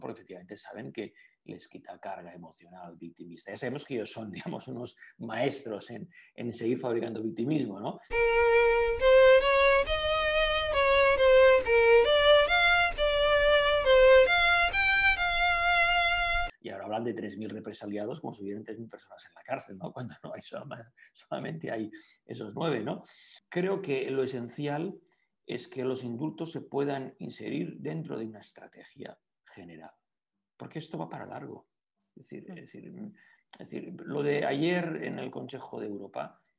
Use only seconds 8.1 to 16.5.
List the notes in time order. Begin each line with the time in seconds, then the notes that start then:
8.11 A#4
9.00 C5
9.40 C#5
9.86 D#5
10.73 C#5
11.17 C5
11.65 A#4
12.04 D5
12.47 F5
12.97 D5
13.84 C5
14.26 F5
14.72 G5
15.16 F5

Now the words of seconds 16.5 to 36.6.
y ahora hablan de 3.000 represaliados como si hubieran 3.000 personas en la cárcel, ¿no? cuando no hay solamente hay esos nueve. ¿no? Creo que lo esencial es que los indultos se puedan inserir dentro de una estrategia general, porque esto va para largo. Es decir, es decir, es decir, lo de ayer en el Consejo de Europa,